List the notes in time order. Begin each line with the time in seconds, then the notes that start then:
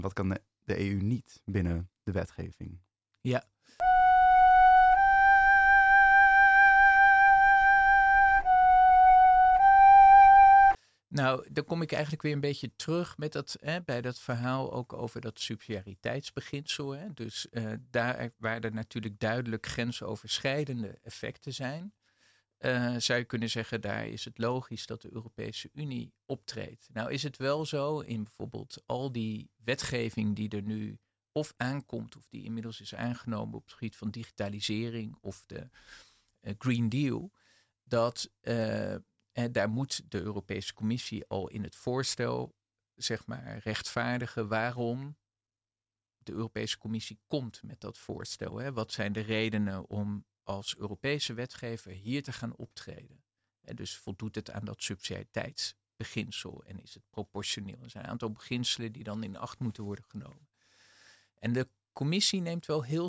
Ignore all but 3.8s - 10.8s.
3.80 F#5
4.95 G5
8.42 F#5
9.57 G5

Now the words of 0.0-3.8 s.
wat kan de EU niet binnen de wetgeving? Ja,